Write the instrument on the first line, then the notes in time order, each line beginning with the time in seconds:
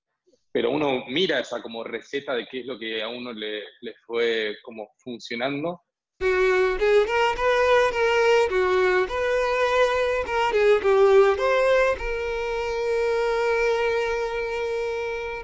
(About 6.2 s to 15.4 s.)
violin
6.20 F#4
6.79 G#4
7.06 A#4
7.36 B4
7.91 A#4
8.49 F#4
9.08 B4
10.26 A#4
10.52 G#4
10.82 G4
11.38 C5
11.98 A#4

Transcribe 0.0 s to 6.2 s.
pero uno mira esa como receta de qué es lo que a uno le, le fue como funcionando